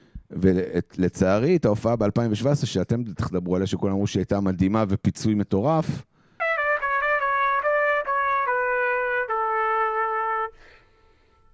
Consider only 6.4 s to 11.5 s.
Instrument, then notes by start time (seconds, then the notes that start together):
trumpet
6.40 E5
6.57 D5
6.81 C#5
7.01 D5
7.20 C#5
7.63 D5
8.05 C#5
8.46 B4
9.28 A4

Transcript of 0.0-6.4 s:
ולצערי, את ההופעה ב-2017, שאתם תדברו עליה, שכולם אמרו שהיא הייתה מדהימה ופיצוי מטורף,